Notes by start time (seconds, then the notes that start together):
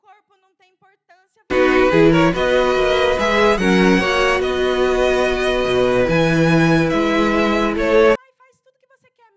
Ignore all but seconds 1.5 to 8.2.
1.50 B3 D#4 F#4 B4
1.90 E3 E4 G#4
2.10 A#4 C#5
2.32 B3 F#4 B4 D#5
2.75 A#3
3.18 G#3 G#4 E5
3.57 F#3 C#4 A#4 F#5
3.98 A#3 F#4 C#5
4.39 B3 B4 D#5
5.65 B2
6.04 E3 E4 G#5
6.89 G#3 E5
7.74 A3 A4 C#5